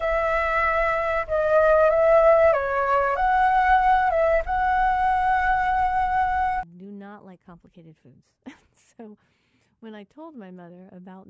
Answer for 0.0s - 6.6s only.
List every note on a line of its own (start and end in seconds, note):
0.00 1.26 E5
1.27 1.89 D#5
1.89 2.52 E5
2.52 3.16 C#5
3.16 4.10 F#5
4.10 4.42 E5
4.45 6.63 F#5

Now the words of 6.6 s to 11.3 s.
do not like complicated foods. so when I told my mother about